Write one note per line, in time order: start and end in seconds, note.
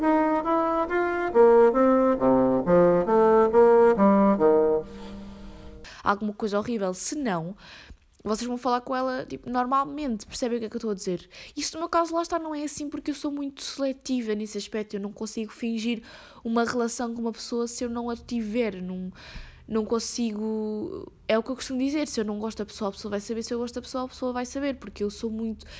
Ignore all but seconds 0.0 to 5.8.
0.00 0.44 D#4
0.44 0.87 E4
0.88 1.32 F4
1.33 1.72 A#3
1.72 2.16 C4
2.18 2.62 C3
2.65 3.05 F3
3.05 3.49 A3
3.52 3.95 A#3
3.96 4.38 G3
4.38 4.81 D#3